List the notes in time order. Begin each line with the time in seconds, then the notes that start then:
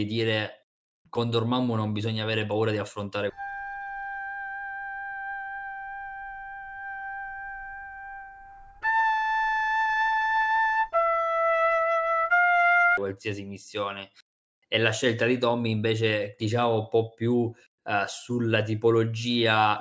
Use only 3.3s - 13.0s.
3.30 G5
8.82 A5
10.92 E5
12.30 F5